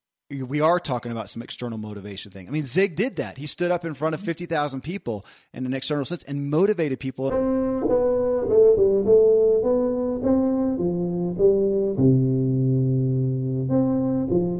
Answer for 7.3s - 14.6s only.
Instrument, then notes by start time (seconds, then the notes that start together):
tuba
7.30 C4
7.89 B3
8.49 A3
8.76 G3
9.05 A3
9.62 B3
10.23 C4
10.77 F3
11.38 G3
11.97 C3
13.69 C4
14.30 F3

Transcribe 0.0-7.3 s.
we are talking about some external motivation thing. I mean, Zig did that. He stood up in front of 50,000 people in an external sense and motivated people.